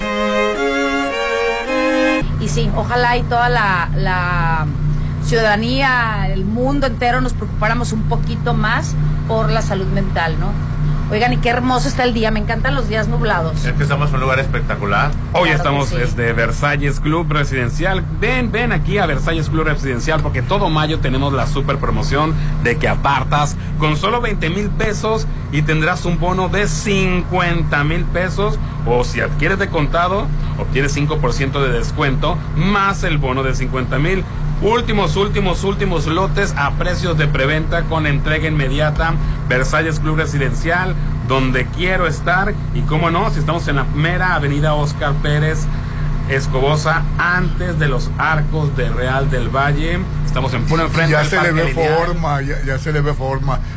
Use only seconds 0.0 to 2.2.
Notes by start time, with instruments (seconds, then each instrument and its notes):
0.00 cello G#3, viola G#4, violin C5 D#5
0.55 cello C#4, violin C#5 F5
1.09 cello A#3, viola A#4, violin G5
1.65 cello C4, viola D#4, violin C5 G#5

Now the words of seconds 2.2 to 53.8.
y sí, ojalá y toda la, la ciudadanía, el mundo entero nos preocupáramos un poquito más por la salud mental, ¿no? Oigan, y qué hermoso está el día, me encantan los días nublados. Es que estamos en un lugar espectacular. Hoy Claro estamos sí. desde Versalles Club Residencial. Ven, ven aquí a Versalles Club Residencial porque todo mayo tenemos la super promoción de que apartas con solo 20 mil pesos y tendrás un bono de 50 mil pesos. O si adquieres de contado, obtienes 5% de descuento más el bono de 50 mil. Últimos, últimos, últimos lotes a precios de preventa con entrega inmediata. Versalles Club Residencial, donde quiero estar. Y cómo no, si estamos en la mera avenida Oscar Pérez Escobosa, antes de los arcos de Real del Valle. Estamos en puro enfrente ya del se le ve Lineal. forma, ya, ya se le ve forma.